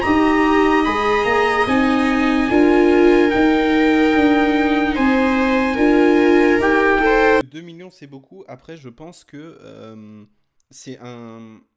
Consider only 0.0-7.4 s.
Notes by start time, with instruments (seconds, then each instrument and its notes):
0.00 tuba D#4, viola G4 D#5, trumpet A#5
0.84 tuba G#3, viola G#4, trumpet B5
1.24 tuba A#3, trumpet A#5
1.66 tuba C4, viola D#4, trumpet G#5
2.49 tuba D4, viola F4 A#4
3.28 viola D#4, tuba D#4, trumpet G5
4.15 tuba D4
4.95 tuba C4, viola C5, trumpet G#5
5.74 tuba D4, viola F4 A#4
6.59 tuba D#4, viola G4, trumpet G5
7.00 viola A4 C5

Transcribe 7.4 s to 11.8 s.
2 millions c'est beaucoup. Après je pense que euh, c'est un,